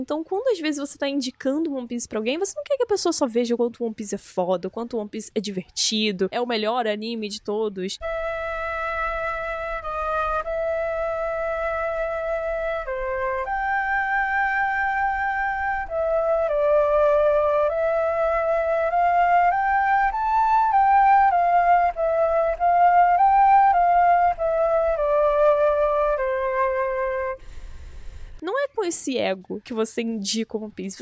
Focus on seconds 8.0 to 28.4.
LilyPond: \new Staff \with { instrumentName = "flute" } { \time 4/4 \tempo 4 = 99 e''2. dis''4 | e''1 | c''4 g''2.~ | g''4 e''4 d''2 |
e''2 f''4 g''4 | a''4 g''4 f''4 e''4 | f''4 g''4 f''4 e''4 | d''2 c''2 | }